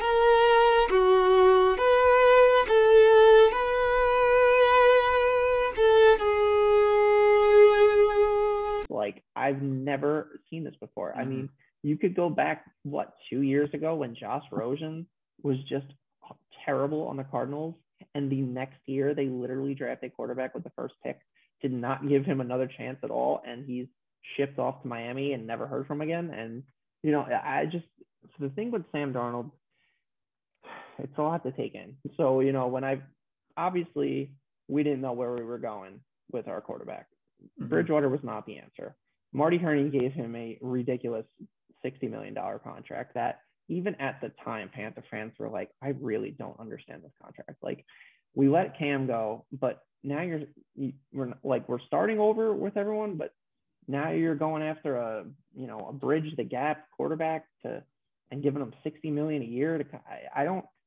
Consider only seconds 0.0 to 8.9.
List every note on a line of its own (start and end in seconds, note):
0.00 0.88 A#4
0.89 1.77 F#4
1.77 2.66 B4
2.68 3.51 A4
3.51 5.72 B4
5.76 6.18 A4
6.18 8.83 G#4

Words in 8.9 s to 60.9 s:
Like I've never seen this before. Mm-hmm. I mean, you could go back what two years ago when Josh Rosen was just terrible on the Cardinals, and the next year they literally drafted a quarterback with the first pick, did not give him another chance at all, and he's shipped off to Miami and never heard from again. And you know, I just so the thing with Sam Darnold, it's a lot to take in. So, you know, when I obviously we didn't know where we were going with our quarterback. Mm-hmm. Bridgewater was not the answer. Marty Hurney gave him a ridiculous $60 million contract that even at the time, Panther fans were like, I really don't understand this contract. Like, we let Cam go, but now you're, you, we're like, we're starting over with everyone, but now you're going after a, you know, a bridge the gap quarterback to, and giving them 60 million a year to, I, I don't,